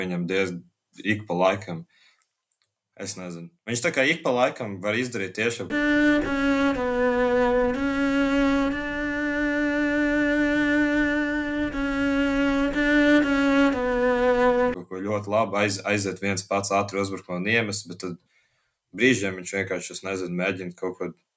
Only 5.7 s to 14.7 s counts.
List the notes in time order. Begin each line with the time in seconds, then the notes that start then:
5.70 D4
6.25 C#4
6.75 B3
7.74 C#4
8.71 D4
11.72 C#4
12.74 D4
13.23 C#4
13.72 B3